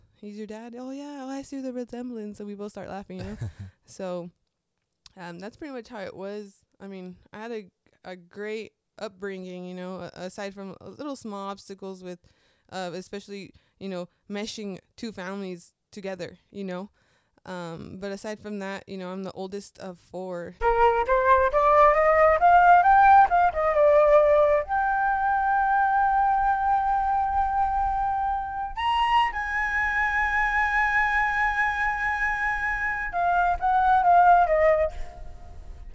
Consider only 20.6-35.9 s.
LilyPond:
\new Staff \with { instrumentName = "flute" } { \time 4/4 \tempo 4 = 134 ais'4 c''4 d''4 dis''4 | f''4 g''4 f''8 dis''8 d''4~ | d''4 g''2.~ | g''1~ |
g''2~ g''16 ais''4~ ais''16 gis''8~ | gis''1~ | gis''1 | f''4 fis''4 f''4 dis''4 | }